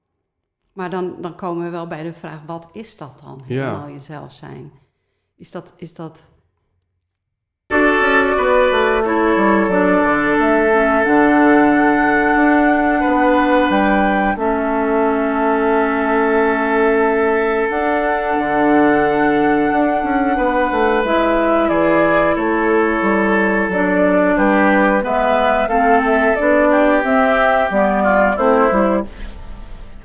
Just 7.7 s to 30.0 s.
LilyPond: <<
  \new Staff \with { instrumentName = "flute" } { \time 4/4 \tempo 4 = 90 d''2 cis''4 d''4 | e''4 fis''2.~ | fis''4 g''4 e''2~ | e''2. fis''4~ |
fis''1 | e''4 d''4 cis''2 | d''4 b'4 e''4 f''8 e''8 | d''4 e''4 d''4 c''4 | }
  \new Staff \with { instrumentName = "oboe" } { \time 4/4 a'4 b'4 a'2~ | a'1 | b'2 a'2~ | a'1~ |
a'2. b'4~ | b'4 gis'4 a'2~ | a'4 g'4 b'4 a'4~ | a'8 g'2 f'8 e'4 | }
  \new Staff \with { instrumentName = "clarinet" } { \time 4/4 fis'2 e'4 d'4~ | d'8 cis'8 d'2.~ | d'2 cis'2~ | cis'2. d'4~ |
d'1 | e'1 | d'2 b4 c'4 | d'4 c'4 b4 c'8 e'8 | }
  \new Staff \with { instrumentName = "bassoon" } { \time 4/4 d'8 cis'8 b8 a4 g8 fis8 d8 | a4 d2 d'4 | b4 g4 a2~ | a2. d'4 |
d2 d'8 cis'8 b8 a8 | gis4 e4 a4 g4 | fis4 g4 gis4 a4 | b4 c'4 g4 a8 g8 | }
>>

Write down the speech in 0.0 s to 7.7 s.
Maar dan, dan komen we wel bij de vraag, wat is dat dan? Ja. Helemaal jezelf zijn. Is dat, is dat...